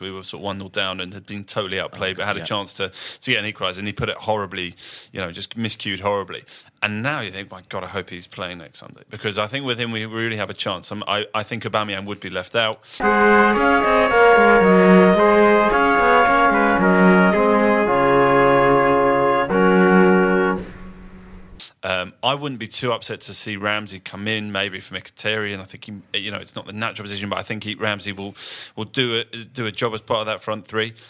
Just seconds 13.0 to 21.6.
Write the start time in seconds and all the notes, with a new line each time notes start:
13.00 G#3 G#4 C5 F#5
13.53 C#4 C#5 F5
13.81 C4 D#5
14.09 A#3 A#4 F5
14.36 G#3
14.60 F#3 D#5
15.13 G#3 G#4 C5
15.70 C#4 C#5 F5
15.99 B3
16.26 A#3 C#4
16.49 G#3 B4
16.78 F#3 A#4 D#5
17.32 G#3 C4 G#4
17.85 C#3 F4 C#5
19.49 F#3 C#4 F#4 A#4